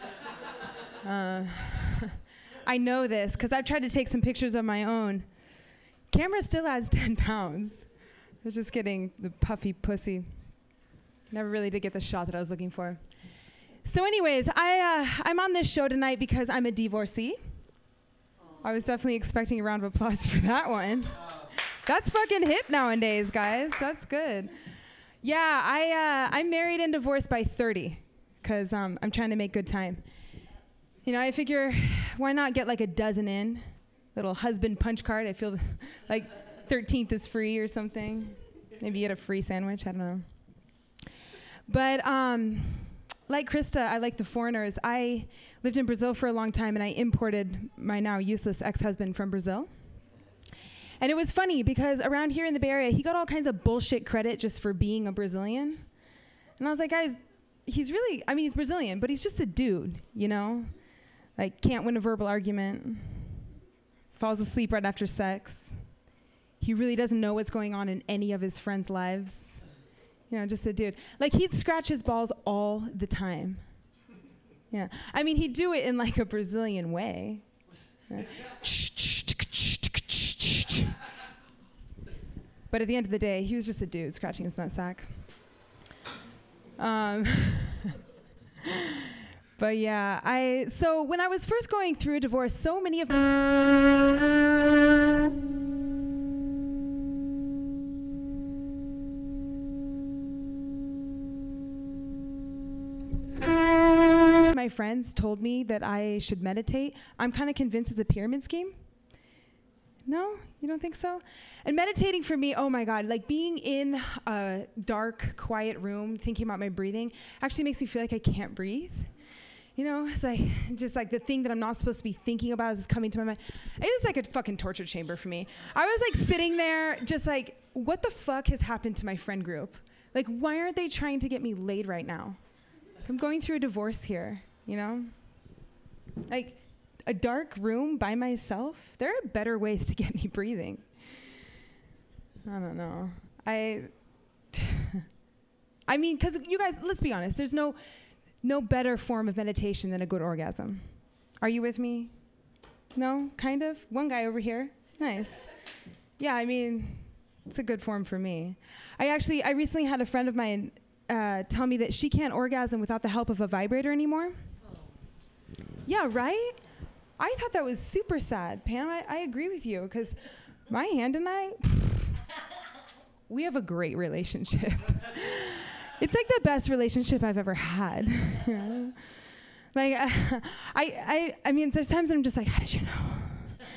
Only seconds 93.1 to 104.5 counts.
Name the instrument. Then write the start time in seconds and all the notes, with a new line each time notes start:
cello
93.10 C#4
94.18 D4
95.27 C#4
103.45 E4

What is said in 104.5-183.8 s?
my friends told me that I should meditate. I'm kind of convinced it's a pyramid scheme. No, you don't think so? And meditating for me, oh my God, like being in a dark, quiet room, thinking about my breathing, actually makes me feel like I can't breathe. You know, it's like just like the thing that I'm not supposed to be thinking about is coming to my mind. It was like a fucking torture chamber for me. I was like sitting there, just like, what the fuck has happened to my friend group? Like, why aren't they trying to get me laid right now? I'm going through a divorce here, you know? Like, a dark room by myself? There are better ways to get me breathing. I don't know. I. I mean, because you guys, let's be honest, there's no no better form of meditation than a good orgasm. Are you with me? No? Kind of? One guy over here. Nice. Yeah, I mean, it's a good form for me. I actually, I recently had a friend of mine uh, tell me that she can't orgasm without the help of a vibrator anymore. Yeah, right? I thought that was super sad. Pam, I, I agree with you because my hand and I, we have a great relationship. it's like the best relationship I've ever had. you know? Like, uh, I, I, I mean, there's times I'm just like, how did you know?